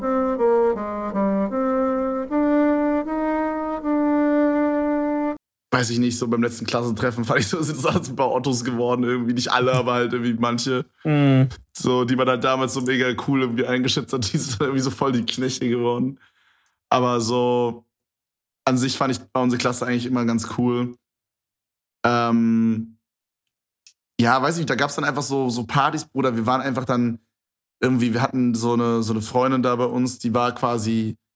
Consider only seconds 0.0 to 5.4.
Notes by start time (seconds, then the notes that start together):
0.00 C4
0.37 A#3
0.74 G#3
1.12 G3
1.49 C4
2.29 D4
3.05 D#4
3.82 D4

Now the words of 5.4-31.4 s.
weiß ich nicht, so beim letzten Klassentreffen fand ich so, sind es alles ein paar Ottos geworden. Irgendwie nicht alle, aber halt irgendwie manche. Mhm. So, die man halt damals so mega cool irgendwie eingeschätzt hat, die sind irgendwie so voll die Knechte geworden. Aber so an sich fand ich bei unserer Klasse eigentlich immer ganz cool. Ähm, ja, weiß nicht, da gab's dann einfach so, so Partys, Bruder. Wir waren einfach dann irgendwie, wir hatten so eine, so eine Freundin da bei uns, die war quasi,